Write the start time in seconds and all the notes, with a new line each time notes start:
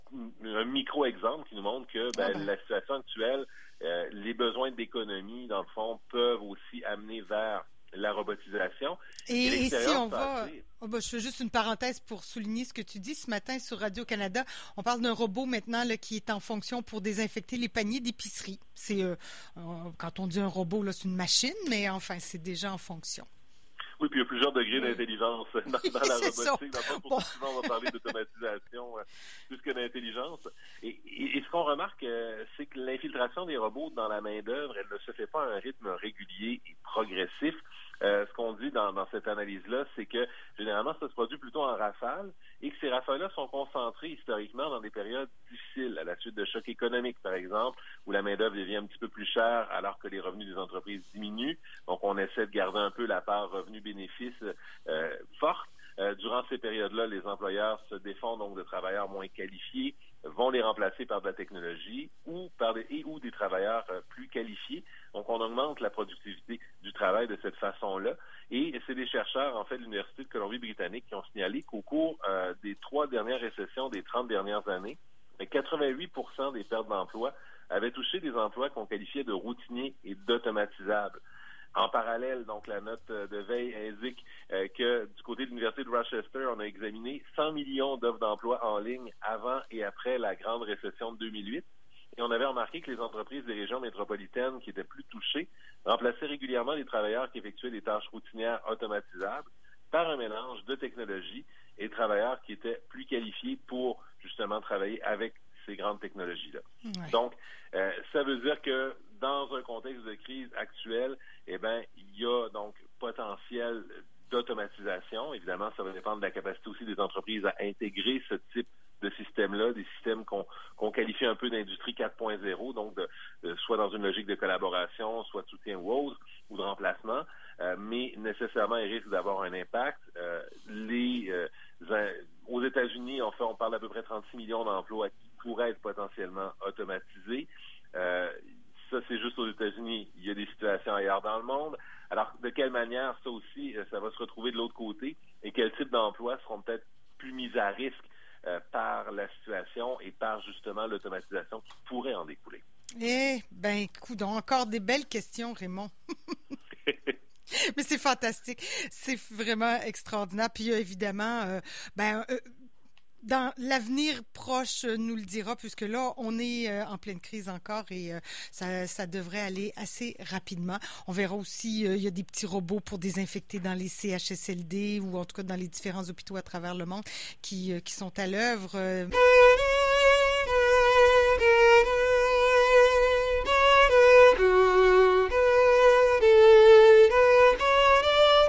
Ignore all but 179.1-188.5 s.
179.13 B4
179.56 C#5
180.46 B4
181.38 A#4
181.84 B4
183.45 C#5
183.89 B4
184.38 F#4
185.30 B4
186.20 A4
187.09 B4
187.59 C#5
188.03 D5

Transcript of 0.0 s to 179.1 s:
un micro-exemple qui nous montre que ben, ah ben. la situation actuelle, les besoins d'économie, dans le fond, peuvent aussi amener vers la robotisation. Et, si on va, oh, bah, je fais juste une parenthèse pour souligner ce que tu dis ce matin sur Radio Canada. On parle d'un robot maintenant là, qui est en fonction pour désinfecter les paniers d'épicerie. C'est euh, euh, quand on dit un robot là, c'est une machine, mais enfin c'est déjà en fonction. Oui, puis il y a plusieurs degrés d'intelligence dans, la robotique. Dans le souvent, on va parler d'automatisation euh, plus que d'intelligence. Et, ce qu'on remarque, c'est que l'infiltration des robots dans la main-d'œuvre, elle ne se fait pas à un rythme régulier et progressif. Euh, ce qu'on dit dans, cette analyse-là, c'est que généralement, ça se produit plutôt en rafale et que ces rafales-là sont concentrées historiquement dans des périodes difficiles, à la suite de chocs économiques, par exemple, où la main-d'œuvre devient un petit peu plus chère alors que les revenus des entreprises diminuent. Donc, on essaie de garder un peu la part revenu-bénéfice euh, forte. Euh, durant ces périodes-là, les employeurs se défendent donc de travailleurs moins qualifiés, vont les remplacer par de la technologie ou par des et ou des travailleurs euh, plus qualifiés. Donc, on augmente la productivité du travail de cette façon-là. Et c'est des chercheurs, en fait, de l'Université de Colombie-Britannique qui ont signalé qu'au cours euh, des trois dernières récessions des 30 dernières années, 88% des pertes d'emplois avaient touché des emplois qu'on qualifiait de routiniers et d'automatisables. En parallèle, donc la note euh, de veille indique euh, que du côté de l'Université de Rochester, on a examiné 100 millions d'offres d'emploi en ligne avant et après la grande récession de 2008. Et on avait remarqué que les entreprises des régions métropolitaines qui étaient plus touchées remplaçaient régulièrement les travailleurs qui effectuaient des tâches routinières automatisables par un mélange de technologies et travailleurs qui étaient plus qualifiés pour justement travailler avec ces grandes technologies-là. Donc, euh, ça veut dire que dans un contexte de crise actuelle, eh ben, il y a donc potentiel d'automatisation. Évidemment, ça va dépendre de la capacité aussi des entreprises à intégrer ce type de système-là, des systèmes qu'on qualifie un peu d'industrie 4.0, donc de, soit dans une logique de collaboration, soit de soutien ou autre, ou de remplacement, euh, mais nécessairement il risque d'avoir un impact. Euh, les aux États-Unis, en fait, on parle d'à peu près 36 millions d'emplois qui pourraient être potentiellement automatisés. Euh, ça, c'est juste aux États-Unis. Il y a des situations ailleurs dans le monde. Alors, de quelle manière ça aussi, euh, ça va se retrouver de l'autre côté? Et quel type d'emplois seront peut-être plus mis à risque euh, par la situation et par justement l'automatisation qui pourrait en découler? Eh ben, écoute, encore des belles questions, Raymond. Mais c'est fantastique, c'est vraiment extraordinaire. Puis évidemment, euh, ben dans l'avenir proche nous le dira, puisque là, on est euh, en pleine crise encore et euh, ça, ça devrait aller assez rapidement. On verra aussi, euh, il y a des petits robots pour désinfecter dans les CHSLD ou en tout cas dans les différents hôpitaux à travers le monde qui, qui sont à l'œuvre